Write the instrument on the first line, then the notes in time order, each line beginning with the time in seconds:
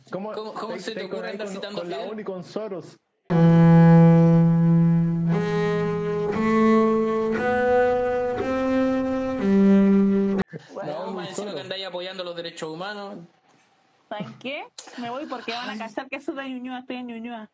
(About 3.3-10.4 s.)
double bass
3.30 E3
5.32 G#3
6.34 A3
7.37 B3
8.40 C4
9.39 G3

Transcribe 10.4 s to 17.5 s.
Bueno, La No, encima que Soros. andáis apoyando los derechos humanos. ¿Saben qué? Me voy porque van a cachar que soy de Ñuñoa, estoy en Ñuñoa.